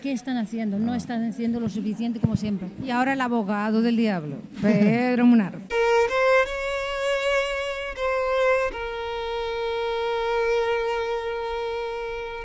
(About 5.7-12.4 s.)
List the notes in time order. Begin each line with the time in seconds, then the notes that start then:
5.70 A#4
6.08 C5
6.45 C#5
7.96 C5
8.71 A#4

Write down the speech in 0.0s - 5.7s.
¿Qué están haciendo? No están haciendo lo suficiente como siempre. Y ahora el abogado del diablo, Pedro Munar.